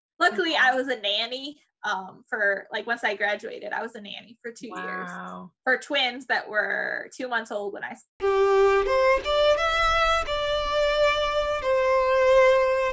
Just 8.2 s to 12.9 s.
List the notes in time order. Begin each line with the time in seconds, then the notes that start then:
8.20 G4
8.86 C5
9.24 D5
9.57 E5
10.26 D5
11.61 C5